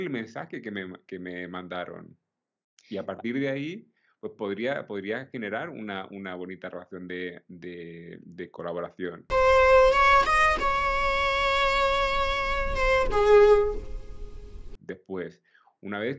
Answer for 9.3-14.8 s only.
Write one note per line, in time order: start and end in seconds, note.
9.30 9.93 C5
9.93 10.24 C#5
10.25 10.57 D#5
10.59 12.75 C#5
12.75 13.07 C5
13.11 13.74 G#4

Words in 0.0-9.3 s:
el mensaje que me, que me mandaron. Y a partir de ahí, pues podría, podría generar una, una bonita relación de, de, de, colaboración